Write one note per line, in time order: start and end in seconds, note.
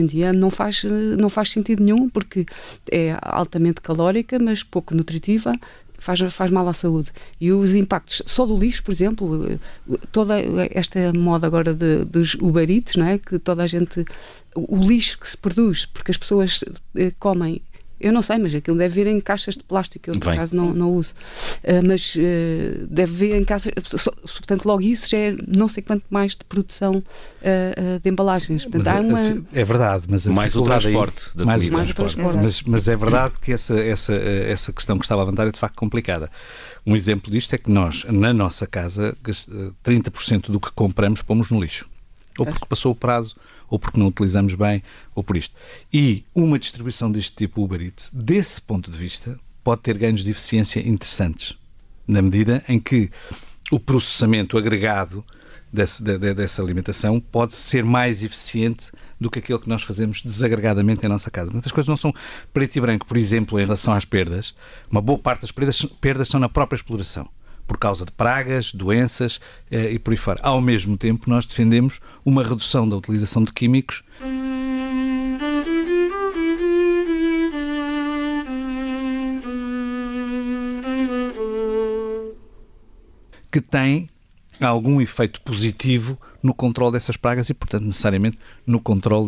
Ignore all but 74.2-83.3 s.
74.20 75.39 C4
75.39 75.63 D4
75.65 75.86 E4
75.86 76.09 F4
76.09 76.33 G4
76.34 76.58 E4
76.58 77.05 F4
77.05 77.51 E4
77.51 78.45 D4
78.45 79.40 C4
79.43 80.83 B3
80.83 81.07 C4
81.07 81.31 B3
81.36 82.31 A3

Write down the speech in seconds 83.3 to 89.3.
que tem algum efeito positivo no controle dessas pragas e, portanto, necessariamente no controle